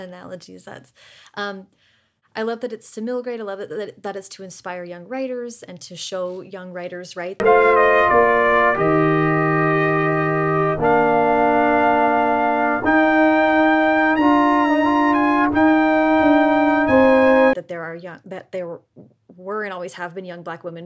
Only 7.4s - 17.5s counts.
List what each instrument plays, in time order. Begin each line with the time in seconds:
7.40 tuba A3, trombone F4, horn C5, trumpet F5
7.75 trumpet D#5
8.09 tuba A#3, horn A#4, trumpet D5
8.75 tuba D#3, trombone G4, trumpet D#5
10.77 tuba A#3, trombone D4, trumpet F5
12.83 tuba D#4, trombone D#4, trumpet G5
14.16 tuba D4, trombone F4, trumpet A#5
14.69 trombone D#4
14.84 trombone F4
15.13 trumpet G#5
15.52 trombone D#4, tuba D#4, trumpet G5
16.20 tuba D4
16.87 tuba C4, horn C5, trumpet G#5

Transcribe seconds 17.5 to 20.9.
that there are young, that there were and always have been young black women